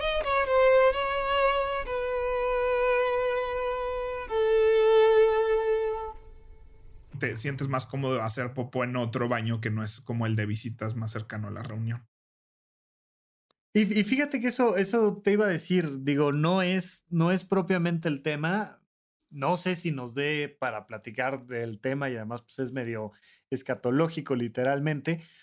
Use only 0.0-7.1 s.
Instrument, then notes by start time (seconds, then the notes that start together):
violin
0.00 D#5
0.23 C#5
0.47 C5
0.93 C#5
1.86 B4
4.27 A4